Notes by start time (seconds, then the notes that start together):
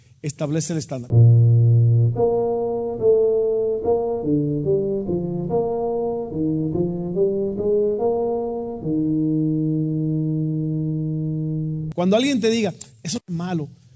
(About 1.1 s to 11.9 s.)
1.10 A#2
2.15 A#3
2.99 A3
3.83 A#3
4.23 D3
4.64 G3
5.07 F3
5.49 A#3
6.31 D#3
6.73 F3
7.14 G3
7.57 G#3
7.98 A#3
8.82 D#3